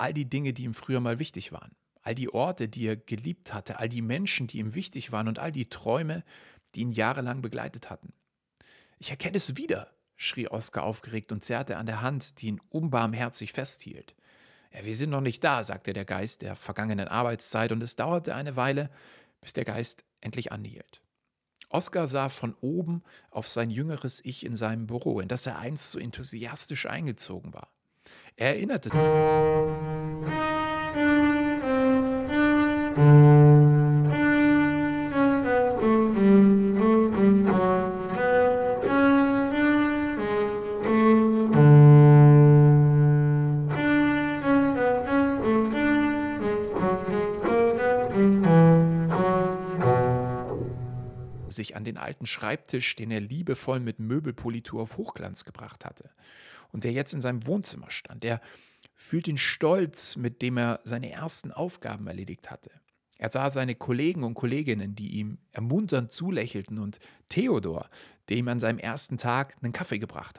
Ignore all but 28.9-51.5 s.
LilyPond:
\new Staff \with { instrumentName = "double bass" } { \time 4/4 \tempo 4 = 89 dis2 dis'4 d'4 | c'4 d'4 d4.~ d16 d'16~ | d'4~ d'16 cis'8 b8 a8 g4 a16~ | a16 g8 fis4 b4 cis'4 d'16~ |
d'8. gis4 a4 d4~ d16~ | d2 d'4 cis'8 b8 | cis'8 a8 d'4 gis8 fis8 gis8 ais8 | b8 g8 e4 fis4 b,4 | }